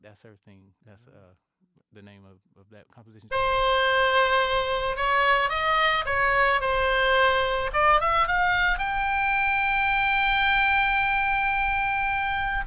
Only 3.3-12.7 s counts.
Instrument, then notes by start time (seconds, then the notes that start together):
oboe
3.31 C5
4.96 C#5
5.49 D#5
6.05 C#5
6.61 C5
7.73 D5
8.00 E5
8.27 F5
8.78 G5